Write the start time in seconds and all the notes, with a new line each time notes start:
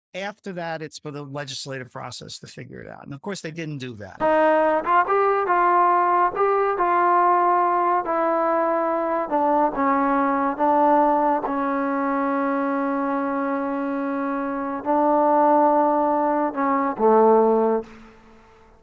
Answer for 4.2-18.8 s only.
4.20 D#4
4.84 F4
5.07 G4
5.47 F4
6.36 G4
6.77 F4
8.04 E4
9.29 D4
9.75 C#4
10.56 D4
11.46 C#4
14.84 D4
16.53 C#4
16.98 A3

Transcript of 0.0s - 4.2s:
after that, it's for the legislative process to figure it out. And of course, they didn't do that.